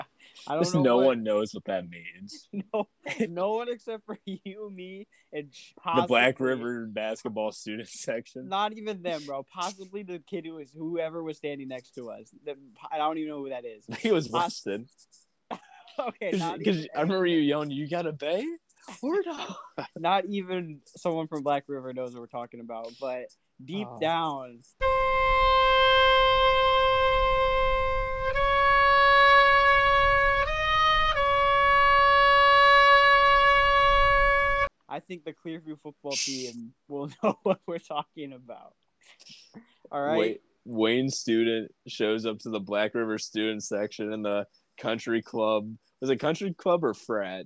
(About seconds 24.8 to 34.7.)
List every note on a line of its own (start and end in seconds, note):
24.81 28.34 C5
28.34 30.45 C#5
30.45 31.15 D#5
31.15 34.67 C#5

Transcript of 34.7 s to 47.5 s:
I think the Clearview football team will know what we're talking about. All right. Wait, Wayne student shows up to the Black River student section in the country club. Was it country club or frat?